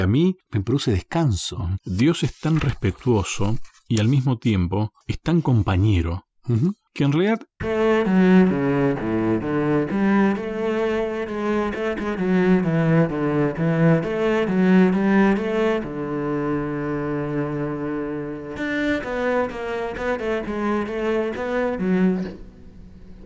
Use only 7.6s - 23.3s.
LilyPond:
\new Staff \with { instrumentName = "cello" } { \time 4/4 \tempo 4 = 131 a4 fis4 cis4 a,4 | d4 g4 a2 | gis4 a8 gis8 fis4 e4 | d4 e4 a4 fis4 |
g4 a4 d2~ | d1 | d'4 b4 ais4 b8 a8 | gis4 a4 b4 fis4 | }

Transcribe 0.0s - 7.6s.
a mí me produce descanso. Dios es tan respetuoso y al mismo tiempo es tan compañero que en realidad